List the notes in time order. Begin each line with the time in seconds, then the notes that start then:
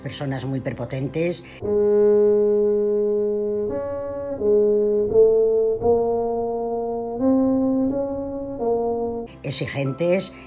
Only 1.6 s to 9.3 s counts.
1.62 G#3
3.68 C#4
4.38 G#3
5.09 A3
5.81 A#3
7.19 C4
7.89 C#4
8.59 A#3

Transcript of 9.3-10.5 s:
exigentes